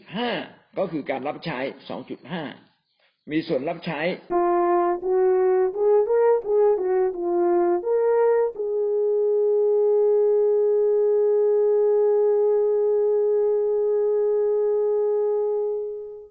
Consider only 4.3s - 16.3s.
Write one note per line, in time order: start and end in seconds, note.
4.30 5.01 F4
5.02 5.73 F#4
5.73 6.06 G#4
6.06 6.41 A#4
6.44 6.77 G#4
6.77 7.12 F#4
7.13 7.82 F4
7.82 8.53 A#4
8.55 16.31 G#4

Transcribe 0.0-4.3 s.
ห้าก็คือการรับใช้สองจุดห้ามีส่วนรับใช้